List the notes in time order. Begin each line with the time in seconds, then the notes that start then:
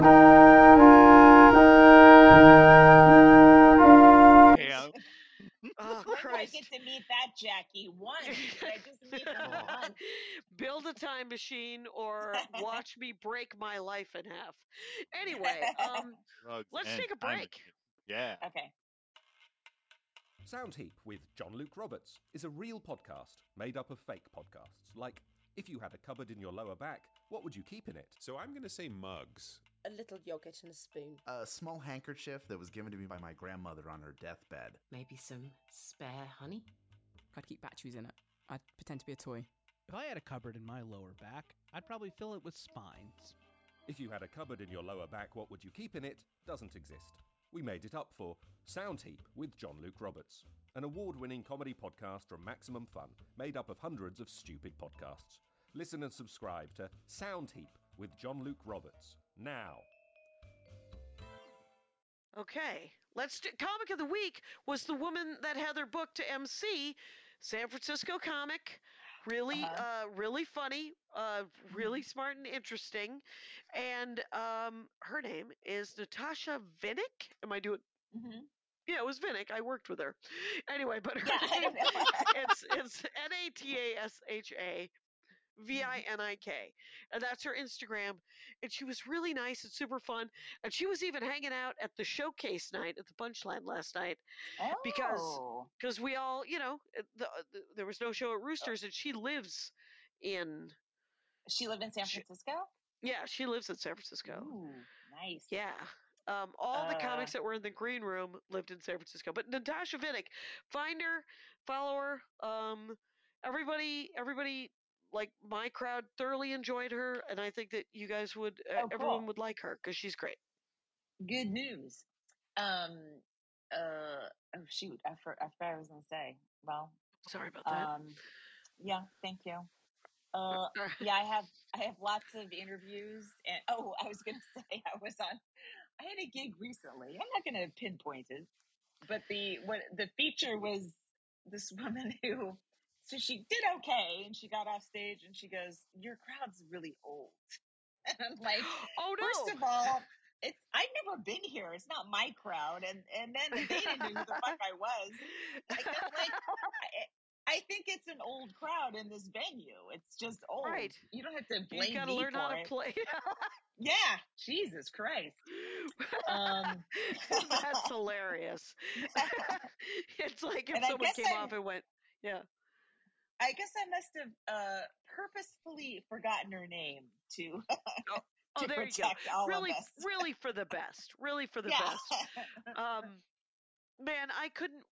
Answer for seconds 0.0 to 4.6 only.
0.00 D#4 A#4 G5
0.75 D4 F4 G#5
1.52 D#4 G5
2.30 D#3
3.06 D#4
3.78 D4 F4 F5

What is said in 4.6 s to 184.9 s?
damn. Oh When did I get to meet that Jackie? Once. I just meet her once? Build a time machine or watch me break my life in half. Anyway, um, Drugs Let's take a break. machine. Yeah. Okay. Sound Heap with John Luke Roberts is a real podcast made up of fake podcasts. Like, if you had a cupboard in your lower back, what would you keep in it? So I'm going to say mugs. A little yogurt and a spoon. A small handkerchief that was given to me by my grandmother on her deathbed. Maybe some spare honey. I'd keep batteries in it. I'd pretend to be a toy. If I had a cupboard in my lower back, I'd probably fill it with spines. If you had a cupboard in your lower back, what would you keep in it? Doesn't exist. We made it up for Sound Heap with John Luke Roberts, an award winning comedy podcast from Maximum Fun, made up of hundreds of stupid podcasts. Listen and subscribe to Sound Heap with John Luke Roberts now. okay, let's do comic of the week was the woman that had her book to MC, San Francisco comic. Really, Uh-huh. uh, really funny, uh, really smart and interesting, and um, her name is Natasha Vinik. Am I doing? Mhm. Yeah, it was Vinik. I worked with her. Anyway, but her Yeah, name, it's it's N A T A S H A V I N I K, and that's her Instagram. And she was really nice and super fun. And she was even hanging out at the showcase night at the Punchline last night because- Oh. because we all, you know, uh, the, the, there was no show at Roosters, and she lives in she lived in San Francisco. yeah, she lives in San Francisco. Ooh, nice. Yeah. Um, all the Uh. comics that were in the green room lived in San Francisco. But Natasha Vinik, find her, follow her. Um, everybody, everybody, like my crowd, thoroughly enjoyed her, and I think that you guys would, uh, Oh, everyone would like her because she's great. Good news. Um. Uh. Oh shoot. I, for, I forgot what I was gonna say. Well. Sorry about that. Um. Yeah. Thank you. Uh. Yeah. I have. I have lots of interviews. And oh, I was gonna say I was on. I had a gig recently. I'm not gonna pinpoint it, but the what the feature was this woman who. So she did okay, and she got off stage, and she goes, "Your crowd's really old." And I'm like, oh no! First of all, it's I've never been here. It's not my crowd, and and then they didn't know who the fuck I was. Like, like I, I think it's an old crowd in this venue. It's just old. Right. You don't have to blame You got to me learn for how to it. play. Yeah. Jesus Christ. Um, That's hilarious. it's like if And someone came I'm- off and went, yeah. I guess I must have uh, purposefully forgotten her name to Oh, to there you go. Really, of us. really for the best. Really for the yeah. best. Um, man, I couldn't.